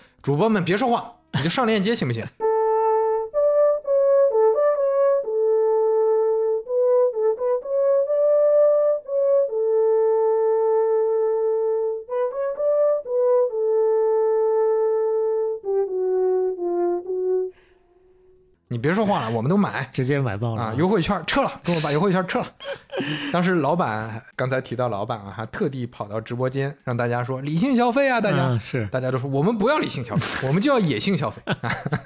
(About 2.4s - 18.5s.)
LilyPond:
\new Staff \with { instrumentName = "horn" } { \time 4/4 \tempo 4 = 127 a'2 d''4 cis''4 | a'8 d''8 cis''4 a'2~ | a'4 b'4 a'8 b'8 cis''4 | d''2 cis''4 a'4~ |
a'1~ | a'8 b'8 cis''8 d''4 b'4 a'8~ | a'1 | g'8 fis'4. f'4 fis'4 | }